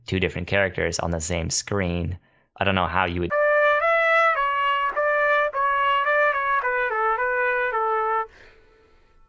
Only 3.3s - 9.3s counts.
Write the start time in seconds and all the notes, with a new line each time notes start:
3.30 D5
3.80 E5
4.35 C#5
4.95 D5
5.53 C#5
6.05 D5
6.33 C#5
6.62 B4
6.90 A4
7.17 B4
7.72 A4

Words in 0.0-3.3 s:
two different characters on the same screen. I don't know how you would